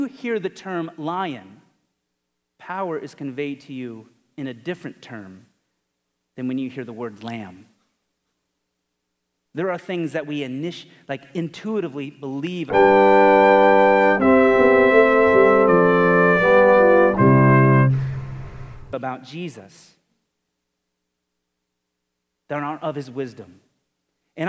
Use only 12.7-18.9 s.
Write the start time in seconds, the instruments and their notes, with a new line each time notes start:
12.70 tuba G3, trombone D4, horn B4, trumpet G5
14.18 tuba C4, trombone C4, horn G4, trumpet E5
14.57 tuba B3
14.90 tuba A3, horn A4
15.32 tuba G3
15.67 tuba F3, trumpet D5
16.39 tuba G3, trombone B3, horn G4
16.78 horn F4
17.13 tuba C3, trombone G3, horn E4, trumpet C5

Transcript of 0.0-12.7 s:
hear the term lion, power is conveyed to you in a different term than when you hear the word lamb. There are things that we init- like intuitively believe